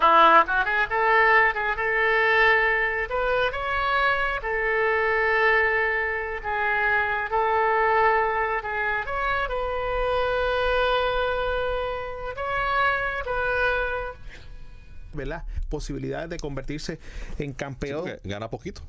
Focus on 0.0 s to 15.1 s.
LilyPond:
\new Staff \with { instrumentName = "oboe" } { \time 4/4 \tempo 4 = 136 e'4 fis'8 gis'8 a'4. gis'8 | a'2. b'4 | cis''2 a'2~ | a'2~ a'8 gis'4.~ |
gis'8 a'2. gis'8~ | gis'8 cis''4 b'2~ b'8~ | b'1 | cis''2 b'2 | }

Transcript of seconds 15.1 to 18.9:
¿verdad? Posibilidades de convertirse en campeón. Gana poquito.